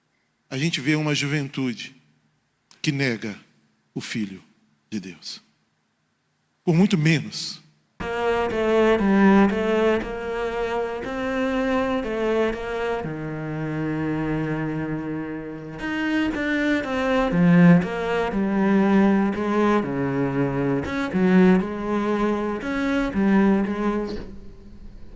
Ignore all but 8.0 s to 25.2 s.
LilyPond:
\new Staff \with { instrumentName = "cello" } { \time 4/4 \tempo 4 = 119 ais4 a4 g4 a4 | ais2 c'2 | a4 ais4 dis2~ | dis2.~ dis8 dis'8~ |
dis'8 d'4 c'4 f4 ais8~ | ais8 g2 gis4 cis8~ | cis4. cis'8 fis4 gis4~ | gis4 cis'4 g4 gis4 | }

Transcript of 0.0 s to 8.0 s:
a gente vê uma juventude que nega o Filho de Deus. Por muito menos,